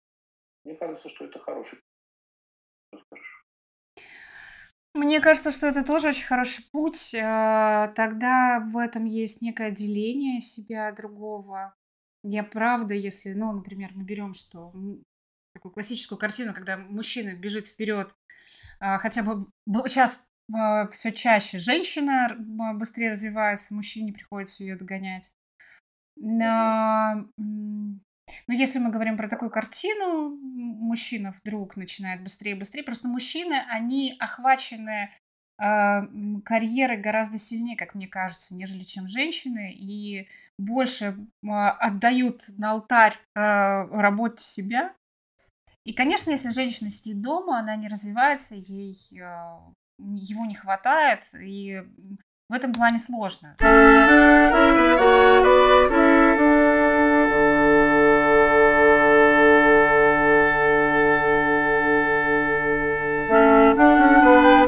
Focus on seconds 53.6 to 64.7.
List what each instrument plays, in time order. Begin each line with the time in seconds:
53.60 bassoon A3, clarinet C#4, oboe A4, flute E5
54.06 bassoon D4, clarinet D4, flute F#5
54.49 bassoon C#4, clarinet E4, oboe A#4, flute E5
54.74 bassoon B3, oboe B4
54.96 bassoon A#3, clarinet F#4, oboe C#5, flute F#5
55.42 bassoon B3, oboe B4, flute D5
55.89 bassoon C#4, clarinet E4, oboe A4
55.95 flute E5
56.36 bassoon D4, clarinet D4, flute F#5
57.29 bassoon D3
63.28 bassoon A3, clarinet C#4, flute E5
63.75 clarinet D4, bassoon D4, flute F#5
63.97 bassoon C#4
64.21 bassoon B3, oboe B4
64.42 flute G5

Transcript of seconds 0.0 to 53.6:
Мне кажется, что это хороший. Мне кажется, что это тоже очень хороший путь. Э, тогда в этом есть некое деление себя другого. Я правда, если, ну, например, мы берем, что такую классическую картину, когда мужчина бежит вперед, а, хотя бы сейчас а, все чаще женщина быстрее развивается, мужчине приходится ее догонять. Но если мы говорим про такую картину, мужчина вдруг начинает быстрее и быстрее. Просто мужчины, они охвачены э, карьерой гораздо сильнее, как мне кажется, нежели чем женщины, и больше э, отдают на алтарь э, работе себя. И, конечно, если женщина сидит дома, она не развивается, ей э, его не хватает, и В этом плане сложно.